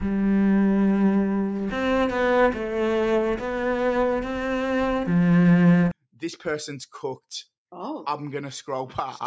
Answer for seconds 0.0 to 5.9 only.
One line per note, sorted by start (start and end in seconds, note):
0.00 1.69 G3
1.71 2.10 C4
2.10 2.52 B3
2.54 3.38 A3
3.38 4.23 B3
4.23 5.06 C4
5.06 5.91 F3